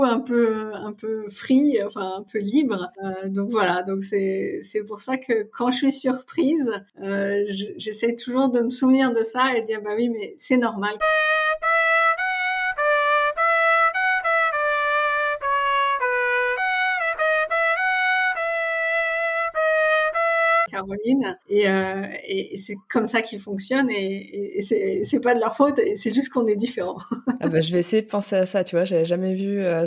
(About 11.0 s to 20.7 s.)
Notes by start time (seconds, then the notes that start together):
11.00 D#5
11.62 E5
12.17 F#5
12.76 D5
13.36 E5
13.93 F#5
14.23 E5
14.52 D5
15.41 C#5
16.00 B4
16.56 F#5
16.99 E5
17.18 D#5
17.49 E5
17.76 F#5
18.35 E5
19.54 D#5
20.13 E5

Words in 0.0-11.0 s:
un peu, un peu free, enfin un peu libre. Euh, donc voilà, donc c'est c'est pour ça que quand je suis surprise, euh, j'essaie toujours de me souvenir de ça et de dire bah oui, mais c'est normal,